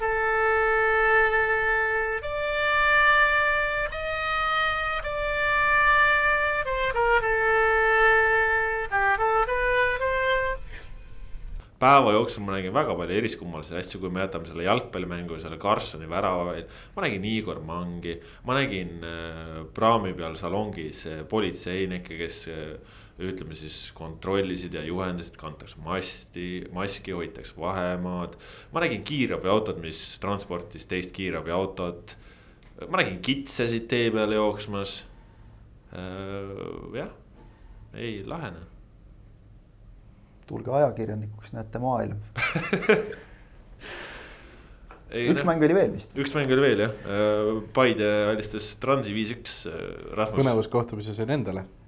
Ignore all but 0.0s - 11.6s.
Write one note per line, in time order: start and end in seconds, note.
0.00 2.22 A4
2.22 3.88 D5
3.91 5.02 D#5
5.03 6.65 D5
6.65 6.93 C5
6.93 7.21 A#4
7.21 8.88 A4
8.91 9.18 G4
9.18 9.45 A4
9.47 9.99 B4
9.99 10.55 C5